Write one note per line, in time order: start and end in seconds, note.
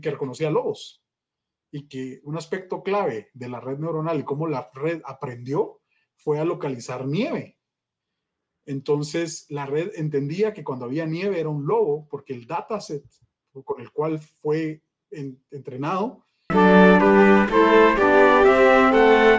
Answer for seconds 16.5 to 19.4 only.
16.50 17.00 F#3
16.50 17.46 D4
16.50 17.00 A4
16.50 17.00 D5
17.00 17.48 G3
17.00 17.48 G4
17.00 17.48 B4
17.48 17.97 A3
17.48 17.96 E4
17.48 17.95 A4
17.48 17.98 C5
17.95 18.46 B3
17.95 18.43 D4
17.95 18.91 G4
17.95 18.44 D5
18.43 19.39 C4
18.43 18.93 C4
18.43 18.92 E5
18.91 19.39 A3
18.91 19.39 A4
18.91 19.39 F#5